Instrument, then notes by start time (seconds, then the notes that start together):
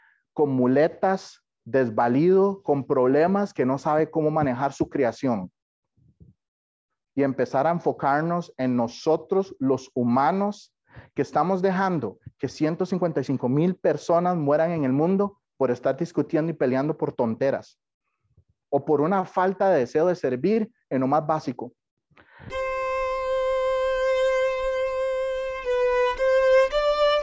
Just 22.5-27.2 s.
violin
22.50 C5
25.64 B4
26.17 C5
26.71 D5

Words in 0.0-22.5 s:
con muletas desvalido, con problemas, que no sabe cómo manejar su creación. Y empezar a enfocarnos en nosotros, los humanos, que estamos dejando que 155 mil personas mueran en el mundo por estar discutiendo y peleando por tonteras o por una falta de deseo de servir en lo más básico.